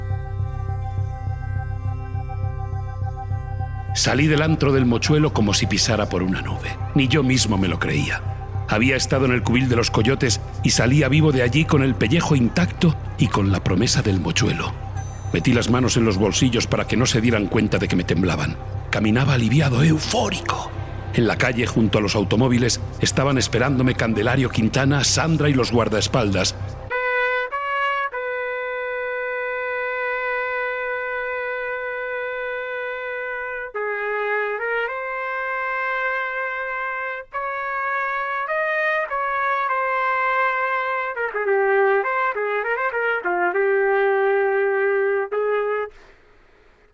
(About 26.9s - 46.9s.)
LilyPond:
\new Staff \with { instrumentName = "trumpet" } { \time 4/4 \tempo 4 = 101 b'4 cis''4 b'2~ | b'1~ | b'2.~ b'8 gis'8~ | gis'4 ais'8 c''2~ c''8~ |
c''4. cis''2 dis''8~ | dis''8 cis''4 c''2~ c''8 | ais'16 gis'16 g'4 c''8 gis'8 ais'16 c''16 ais'8 f'8 | g'2. gis'4 | }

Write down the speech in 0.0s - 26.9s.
Salí del antro del mochuelo como si pisara por una nube. Ni yo mismo me lo creía. Había estado en el cubil de los coyotes y salía vivo de allí con el pellejo intacto y con la promesa del mochuelo. Metí las manos en los bolsillos para que no se dieran cuenta de que me temblaban. Caminaba aliviado, eufórico. En la calle, junto a los automóviles, estaban esperándome Candelario Quintana, Sandra y los guardaespaldas.